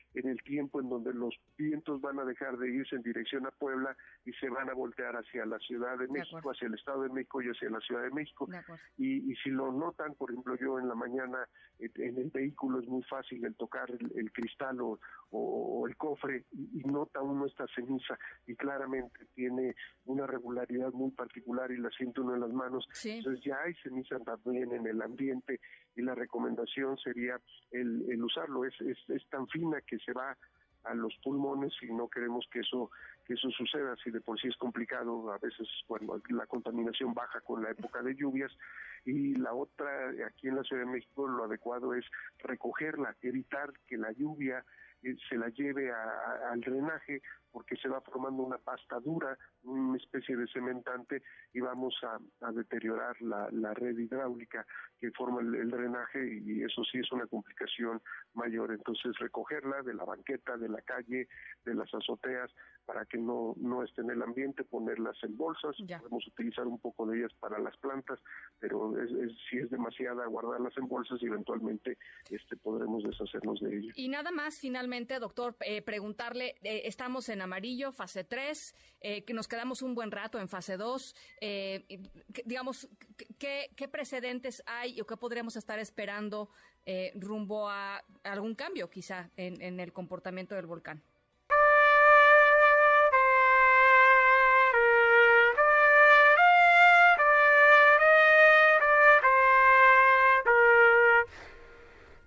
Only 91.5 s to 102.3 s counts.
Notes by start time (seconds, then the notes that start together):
91.50 D5
93.11 C5
94.72 A#4
95.57 D5
96.36 F5
97.18 D5
97.99 D#5
98.80 D5
99.22 C5
100.46 A#4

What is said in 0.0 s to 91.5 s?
en el tiempo en donde los vientos van a dejar de irse en dirección a Puebla y se van a voltear hacia la Ciudad de México, hacia el Estado de México y hacia la Ciudad de México. y, si lo notan, por ejemplo, yo en la mañana en el vehículo es muy fácil el tocar el, cristal o, el cofre y, y nota uno esta ceniza y claramente tiene una regularidad muy particular y la siente uno en las manos. Entonces ya hay ceniza también en el ambiente y la recomendación sería el, usarlo. Es, es, tan fina que se va a los pulmones y no queremos que eso que eso suceda si de por sí es complicado a veces cuando la contaminación baja con la época de lluvias y la otra aquí en la Ciudad de México lo adecuado es recogerla evitar que la lluvia eh, se la lleve al drenaje porque se va formando una pasta dura, una especie de cementante y vamos a, deteriorar la, red hidráulica que forma el, drenaje y eso sí es una complicación mayor. Entonces recogerla de la banqueta, de la calle, de las azoteas para que no, no esté en el ambiente, ponerlas en bolsas, podemos utilizar un poco de ellas para las plantas, pero si es demasiada guardarlas en bolsas y eventualmente este, podremos deshacernos de ellas. Y nada más finalmente, doctor, eh, preguntarle, eh, estamos en amarillo, fase 3, eh, que nos quedamos un buen rato en fase 2. Eh, digamos, ¿qué, precedentes hay o qué podríamos estar esperando eh, rumbo a algún cambio quizá en, el comportamiento del volcán?